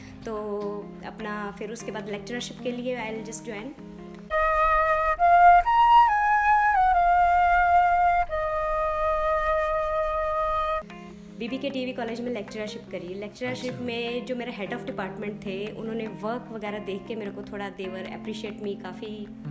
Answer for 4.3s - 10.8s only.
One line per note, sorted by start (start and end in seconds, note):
4.30 5.17 D#5
5.18 5.62 F5
5.64 6.08 A#5
6.08 6.74 G#5
6.74 6.93 F#5
6.93 8.25 F5
8.28 10.82 D#5